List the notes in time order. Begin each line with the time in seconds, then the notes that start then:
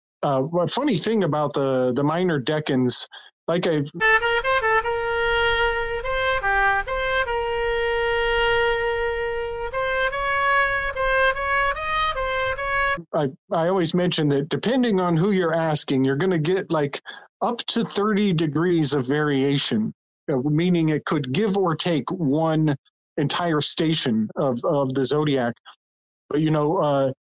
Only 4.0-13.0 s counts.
4.00 A4
4.20 A#4
4.43 C5
4.61 A4
4.83 A#4
6.03 C5
6.41 G4
6.87 C5
7.26 A#4
9.72 C5
10.11 C#5
10.95 C5
11.34 C#5
11.75 D#5
12.15 C5
12.57 C#5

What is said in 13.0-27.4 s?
I I always mention that depending on who you're asking, you're going to get like up to thirty degrees of variation, uh, meaning it could give or take one entire station of of the zodiac. But you know, uh,